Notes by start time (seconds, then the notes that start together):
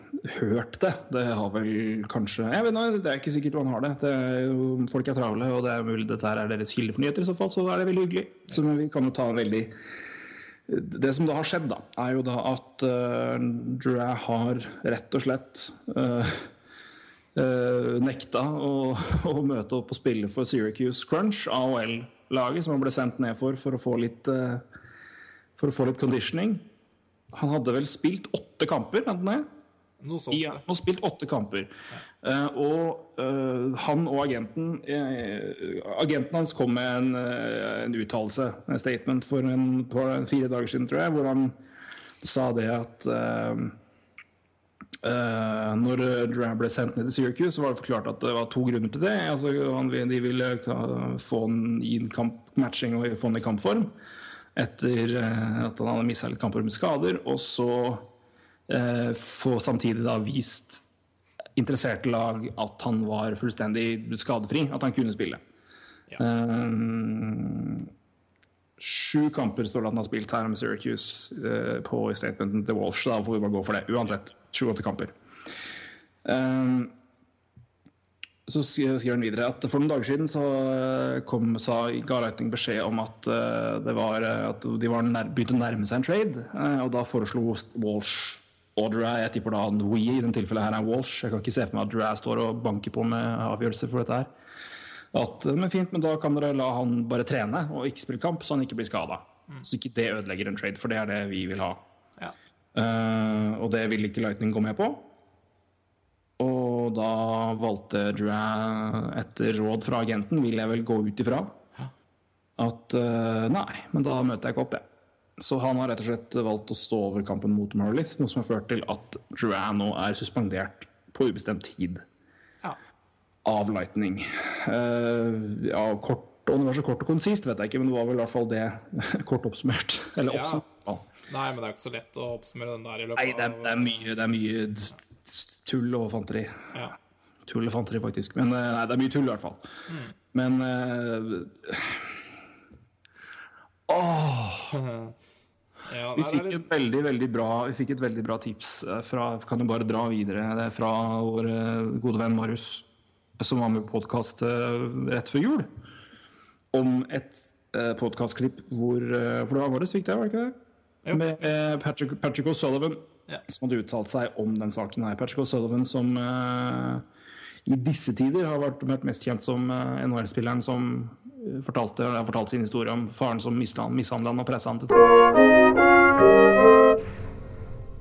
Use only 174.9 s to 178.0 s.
174.90 A#3 F4 A#4 C#5
175.32 C4 D#4 G#4 D#5
175.53 F#4
175.73 C#4 F4 F5
176.17 G3 A#4 D#5
176.54 A3 C4 C5